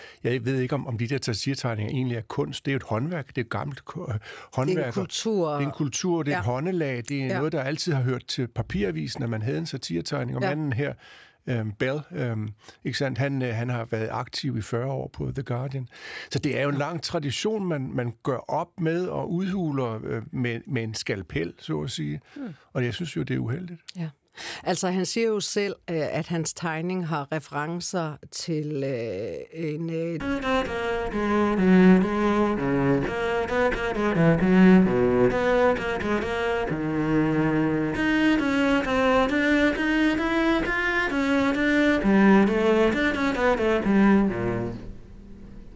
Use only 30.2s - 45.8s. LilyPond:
\new Staff \with { instrumentName = "cello" } { \time 4/4 \tempo 4 = 132 cis'8 c'8 ais4 gis4 fis4 | gis4~ gis16 cis4 ais4 b8 ais16~ | ais16 gis8 e8 fis4 b,4 b8.~ | b16 ais8 gis8 ais4 dis4.~ dis16~ |
dis4 dis'4 cis'4 c'4 | d'4 dis'4 e'4 f'4 | cis'4 d'4 g4 a4 | d'8 cis'8 b8 a8 g4 ais,4 | }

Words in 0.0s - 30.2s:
jeg ved ikke, om, om de der tasirtegninger egentlig er kunst. Det er jo et håndværk, det er et gammelt håndværk. Det er en kultur. Det er en kultur, det er ja. et håndelag, det er ja. noget, der altid har hørt til papiravisen, at man havde en satirtegning, og ja. manden her øhm, Bell, øhm, ikke sandt? Han, øh, han har været aktiv i 40 år på The Guardian. Så det er jo en lang tradition, man, man gør op med og udhuler øh, med, med en skalpel, så at sige. Mm. Og jeg synes jo, det er uheldigt. Ja. Altså han siger jo selv, øh, at hans tegning har referencer til øh, en øh,